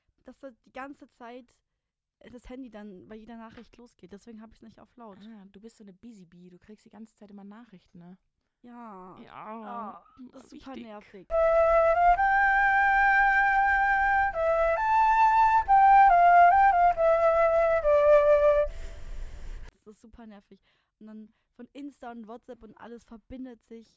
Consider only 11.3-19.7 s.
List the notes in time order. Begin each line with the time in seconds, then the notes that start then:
11.30 E5
11.94 F5
12.16 G5
14.33 E5
14.76 A5
15.67 G5
16.09 F5
16.50 G5
16.72 F5
16.96 E5
17.82 D5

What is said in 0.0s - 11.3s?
dass da die ganze Zeit das Handy dann bei jeder Nachricht losgeht. Deswegen habe ich es nicht auf laut. Ah, du bist so eine Busy Bee, du kriegst die ganze Zeit immer Nachrichten, ne? Ja. Ja, Das ist super wichtig. nervig.